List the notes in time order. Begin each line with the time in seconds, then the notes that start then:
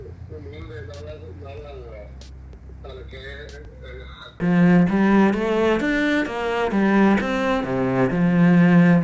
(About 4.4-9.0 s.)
4.40 F3
4.89 G3
5.34 A3
5.80 D4
6.25 A#3
6.71 G3
7.20 C4
7.63 C3
8.10 F3